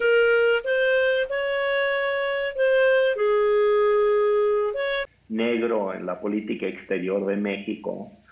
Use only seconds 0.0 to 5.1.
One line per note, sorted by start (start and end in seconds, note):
0.00 0.63 A#4
0.63 1.27 C5
1.29 2.55 C#5
2.55 3.16 C5
3.16 4.74 G#4
4.74 5.05 C#5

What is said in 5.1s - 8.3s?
negro en la política exterior de México,